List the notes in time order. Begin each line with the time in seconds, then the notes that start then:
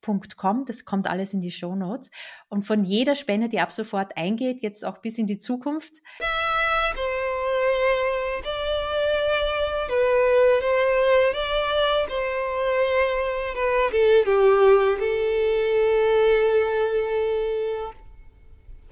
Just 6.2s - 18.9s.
6.20 E5
6.95 C5
8.44 D5
9.88 B4
10.60 C5
11.33 D5
12.08 C5
13.54 B4
13.91 A4
14.25 G4
14.99 A4